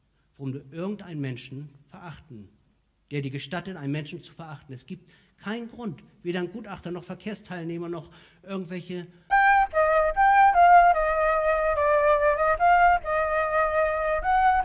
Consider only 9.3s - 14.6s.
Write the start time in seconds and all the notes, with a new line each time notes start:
9.30 G5
9.72 D#5
10.15 G5
10.54 F5
10.93 D#5
11.76 D5
12.36 D#5
12.58 F5
13.03 D#5
14.21 F#5